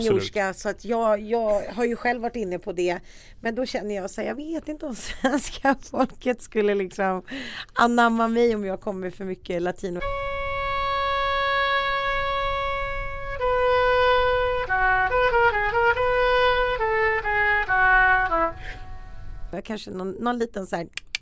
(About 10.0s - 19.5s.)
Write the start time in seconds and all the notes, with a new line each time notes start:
10.00 C#5
13.39 B4
14.67 F#4
15.10 B4
15.31 A#4
15.51 G#4
15.72 A#4
15.95 B4
16.79 A4
17.23 G#4
17.67 F#4
18.29 E4